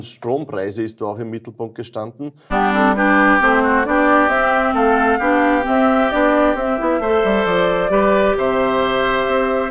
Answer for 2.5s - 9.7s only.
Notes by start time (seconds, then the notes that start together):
2.50 G3 B3 D4 G4
2.72 C4 A4
2.95 D4 G4 B4
3.40 A3 C4 C5
3.63 F#4
3.84 B3 D4 G4 D5
4.28 C4 E5
4.73 A3 A4 F5
5.18 B3 D4 G4
5.62 C4 E5
6.10 B3 D4 D5
6.55 C4 E5
6.78 B3 E4
6.99 A3 A4 C5
7.24 G3
7.45 F3 D5
7.89 G3 G4 B4
8.37 C3 C5 E5
9.26 C4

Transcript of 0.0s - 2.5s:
Strompreise ist da auch im Mittelpunkt gestanden.